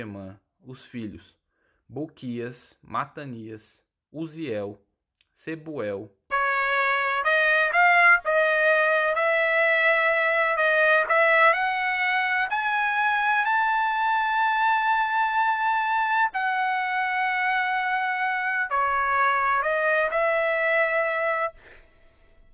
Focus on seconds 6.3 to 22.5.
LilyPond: \new Staff \with { instrumentName = "trumpet" } { \time 4/4 \tempo 4 = 126 cis''2 dis''4 f''4 | dis''2 e''2~ | e''4 dis''4 e''4 fis''4~ | fis''4 gis''2 a''4~ |
a''1~ | a''4 fis''2.~ | fis''2 cis''2 | dis''4 e''2. | }